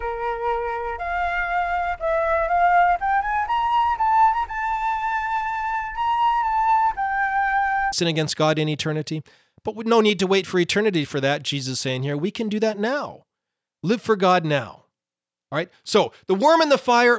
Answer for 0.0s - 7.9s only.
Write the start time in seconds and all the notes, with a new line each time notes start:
0.00 A#4
0.98 F5
1.99 E5
2.47 F5
3.00 G5
3.21 G#5
3.47 A#5
3.97 A5
4.33 A#5
4.48 A5
5.95 A#5
6.43 A5
6.96 G5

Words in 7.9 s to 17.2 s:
sin against God in eternity. But with no need to wait for eternity for that. Jesus is saying here, we can do that now. Live for God now. All right. So the worm in the fire,